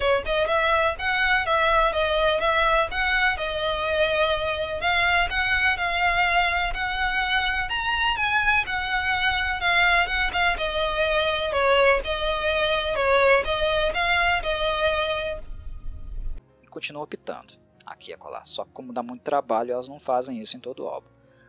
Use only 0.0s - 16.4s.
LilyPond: \new Staff \with { instrumentName = "violin" } { \time 4/4 \tempo 4 = 125 cis''8 dis''8 e''4 fis''4 e''4 | dis''4 e''4 fis''4 dis''4~ | dis''2 f''4 fis''4 | f''2 fis''2 |
ais''4 gis''4 fis''2 | f''4 fis''8 f''8 dis''2 | cis''4 dis''2 cis''4 | dis''4 f''4 dis''2 | }